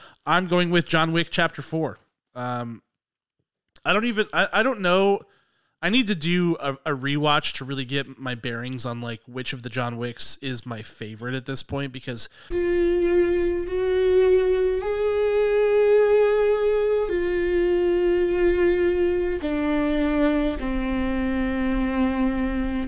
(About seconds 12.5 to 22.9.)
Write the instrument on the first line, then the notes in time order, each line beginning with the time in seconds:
viola
12.51 F4
13.66 F#4
14.81 G#4
17.09 F4
19.41 D4
20.59 C4